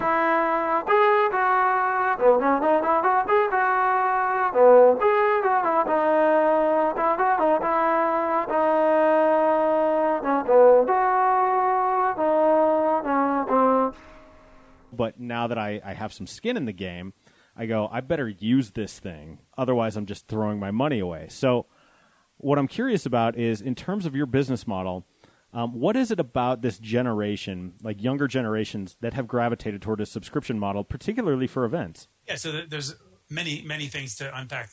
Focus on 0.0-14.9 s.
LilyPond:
\new Staff \with { instrumentName = "trombone" } { \time 4/4 \tempo 4 = 138 e'2 gis'4 fis'4~ | fis'4 b8 cis'8 dis'8 e'8 fis'8 gis'8 | fis'2~ fis'8 b4 gis'8~ | gis'8 fis'8 e'8 dis'2~ dis'8 |
e'8 fis'8 dis'8 e'2 dis'8~ | dis'2.~ dis'8 cis'8 | b4 fis'2. | dis'2 cis'4 c'4 | }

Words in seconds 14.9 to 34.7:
But now that I, I have some skin in the game, I go, I better use this thing. Otherwise, I'm just throwing my money away. So, what I'm curious about is in terms of your business model, um, what is it about this generation, like younger generations, that have gravitated toward a subscription model, particularly for events? Yeah, so there's many many things to unpack.